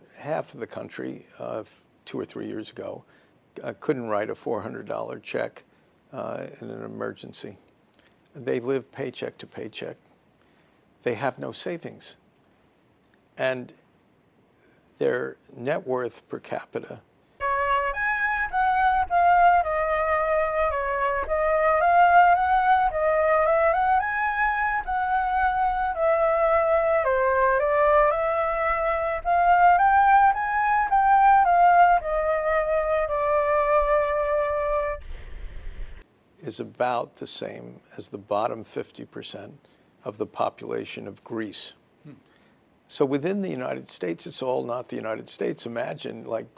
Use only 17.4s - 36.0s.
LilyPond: \new Staff \with { instrumentName = "flute" } { \time 4/4 \tempo 4 = 109 cis''4 gis''4 fis''4 f''4 | dis''2 cis''4 dis''4 | f''4 fis''4 dis''4 e''8 fis''8 | gis''4. fis''2 e''8~ |
e''4. c''4 d''4 e''8~ | e''4. f''4 g''4 gis''8~ | gis''8 g''4 f''4 dis''4.~ | dis''8 d''2.~ d''8 | }